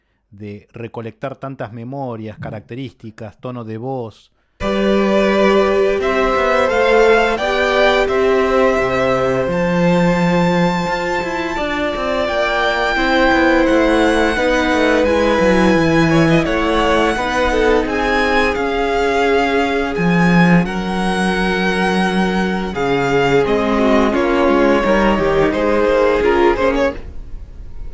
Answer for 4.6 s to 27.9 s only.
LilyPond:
<<
  \new Staff \with { instrumentName = "violin" } { \time 4/4 \tempo 4 = 86 d''2 e''4 f''4 | g''4 e''2 a''4~ | a''2. g''4~ | g''4 fis''2 gis''4~ |
gis''4 fis''2 gis''4 | f''2 gis''4 fis''4~ | fis''2 f''4 dis''4 | cis''2 c''4 ais'8 c''16 cis''16 | }
  \new Staff \with { instrumentName = "violin" } { \time 4/4 b'2 c''2 | d''4 c''2.~ | c''2 d''2 | c''2 b'2~ |
b'8 cis''16 dis''16 cis''4 b'8 a'8 gis'4~ | gis'2. ais'4~ | ais'2 gis'4. fis'8 | f'4 ais'8 g'8 gis'2 | }
  \new Staff \with { instrumentName = "viola" } { \time 4/4 g'2. a'4 | g'2. f'4~ | f'1 | e'2 dis'4 e'4~ |
e'2 dis'2 | cis'1~ | cis'2. c'4 | cis'4 dis'2 f'8 cis'8 | }
  \new Staff \with { instrumentName = "cello" } { \time 4/4 g2 c'8 b8 a4 | b4 c'4 c4 f4~ | f4 f'8 e'8 d'8 c'8 ais4 | c'8 b8 a4 b8 a8 gis8 fis8 |
e4 a4 b4 c'4 | cis'2 f4 fis4~ | fis2 cis4 gis4 | ais8 gis8 g8 dis8 gis8 ais8 cis'8 ais8 | }
>>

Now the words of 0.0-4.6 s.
de recolectar tantas memorias, características, tono de voz,